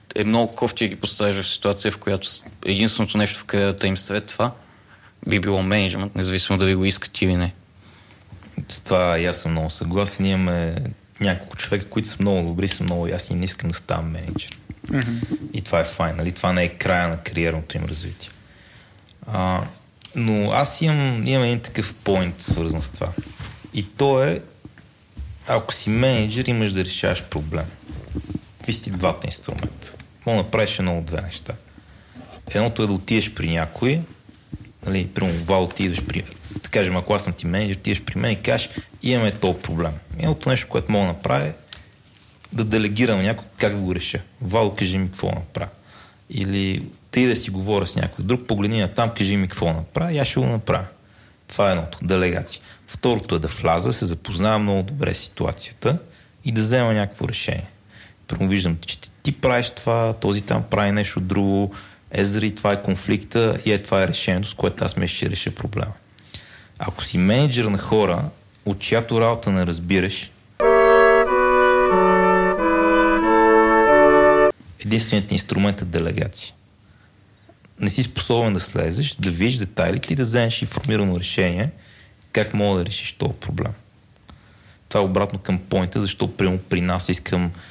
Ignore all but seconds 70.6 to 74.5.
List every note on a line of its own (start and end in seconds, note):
70.60 71.25 A#3
70.60 71.25 G4
70.60 71.25 C#5
70.60 71.25 E5
71.25 71.90 B3
71.25 72.56 F#4
71.25 71.89 B4
71.25 73.20 D5
71.89 72.55 F#3
71.89 72.54 A4
72.56 73.21 G#3
72.56 73.87 E4
72.56 73.21 B4
73.21 73.85 A3
73.21 74.50 A4
73.21 73.86 C#5
73.85 74.50 D3
73.85 74.50 F#4
73.85 74.50 D5